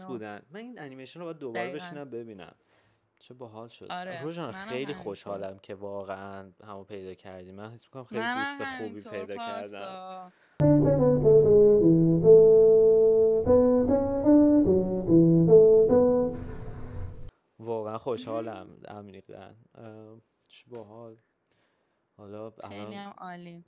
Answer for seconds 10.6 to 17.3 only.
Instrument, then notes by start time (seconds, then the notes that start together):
tuba
10.60 D4
10.84 C#4
10.98 B3
11.23 A3
11.43 G#3
11.80 E3
12.23 A3
13.46 B3
13.88 C#4
14.24 D4
14.65 F#3
15.07 E3
15.47 A3
15.89 B3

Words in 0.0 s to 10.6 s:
بودن. من این انیمیشن رو باید دوباره. بشینم ببینم. چه باحال شد. آره، روژان خیلی. خوشحالم که واقعا همو پیدا کردی. من حس می‌کنم خیلی دوست خوبی پیدا کردم. پارسا.